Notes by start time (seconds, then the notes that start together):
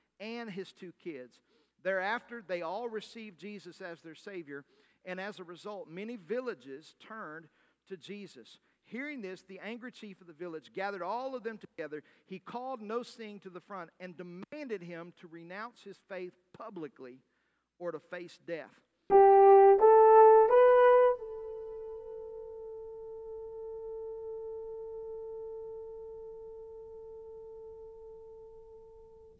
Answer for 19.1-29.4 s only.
19.10 G4
19.79 A4
20.49 B4
21.18 A4